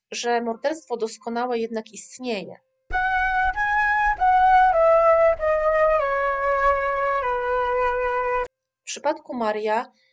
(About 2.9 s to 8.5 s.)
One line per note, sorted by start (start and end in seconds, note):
2.91 3.53 F#5
3.54 4.15 G#5
4.18 4.72 F#5
4.72 5.34 E5
5.38 5.99 D#5
5.99 7.22 C#5
7.22 8.45 B4